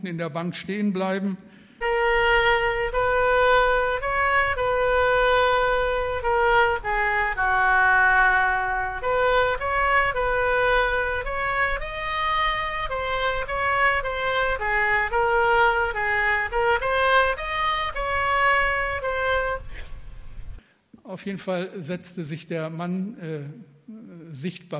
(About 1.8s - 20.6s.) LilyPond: \new Staff \with { instrumentName = "oboe" } { \time 4/4 \tempo 4 = 108 ais'2 b'2 | cis''4 b'2. | ais'4 gis'4 fis'2~ | fis'4 b'4 cis''4 b'4~ |
b'4 cis''4 dis''2 | c''4 cis''4 c''4 gis'4 | ais'4. gis'4 ais'8 c''4 | dis''4 cis''2 c''4 | }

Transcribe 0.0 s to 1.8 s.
in der Bank stehen bleiben.